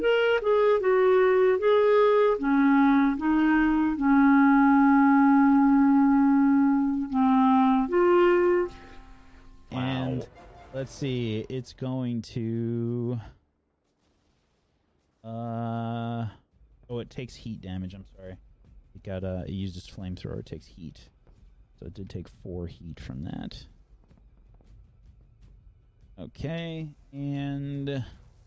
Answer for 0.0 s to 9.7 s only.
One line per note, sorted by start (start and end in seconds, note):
0.00 0.39 A#4
0.41 0.80 G#4
0.80 1.58 F#4
1.58 2.37 G#4
2.38 3.17 C#4
3.17 3.96 D#4
3.96 7.09 C#4
7.09 7.88 C4
7.88 8.67 F4